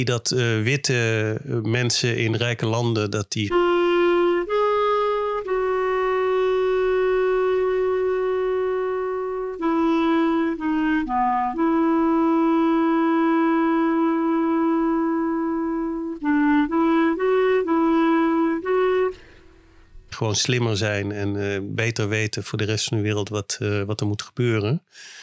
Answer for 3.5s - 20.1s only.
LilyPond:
\new Staff \with { instrumentName = "clarinet" } { \time 4/4 \tempo 4 = 123 f'2 gis'2 | fis'1~ | fis'1~ | fis'8 e'2 dis'4 b8~ |
b8 e'2.~ e'8~ | e'1~ | e'2 d'4 e'4 | fis'4 e'2 fis'4 | }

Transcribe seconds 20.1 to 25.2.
gewoon slimmer zijn en beter weten voor de rest van de wereld wat, wat er moet gebeuren.